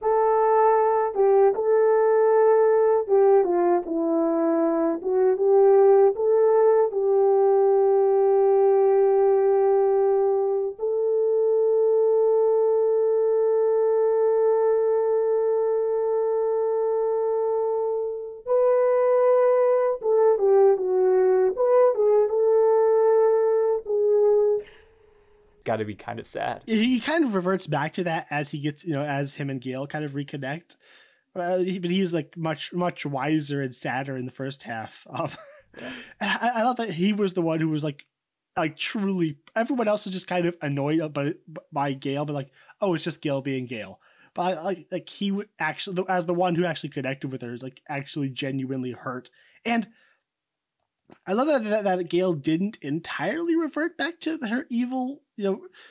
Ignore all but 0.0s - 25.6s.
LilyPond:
\new Staff \with { instrumentName = "horn" } { \time 4/4 \tempo 4 = 78 a'4. g'8 a'2 | g'8 f'8 e'4. fis'8 g'4 | a'4 g'2.~ | g'2 a'2~ |
a'1~ | a'1 | b'2 a'8 g'8 fis'4 | b'8 gis'8 a'2 gis'4 | }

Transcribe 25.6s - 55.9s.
got to be kind of sad. he kind of reverts back to that as he gets you know as him and Gale kind of reconnect. But, uh, but he's like much much wiser and sadder in the first half. Um, I, I thought that he was the one who was like like truly. Everyone else was just kind of annoyed by by Gale, but like oh it's just Gale being Gail. But I, like like he would actually as the one who actually connected with her is like actually genuinely hurt and. I love that, that that Gale didn't entirely revert back to her evil, you know,